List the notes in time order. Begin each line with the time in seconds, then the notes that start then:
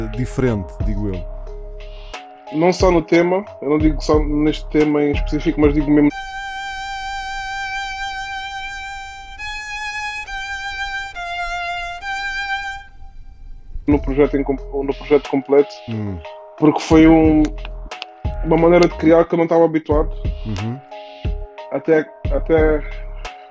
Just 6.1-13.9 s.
6.10 G5
9.37 G#5
10.26 G5
11.14 F5
12.00 G5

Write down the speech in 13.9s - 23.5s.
no projeto, em, no projeto completo, Hum, porque foi um- uma maneira de criar que eu não estava habituado, uhum, até, até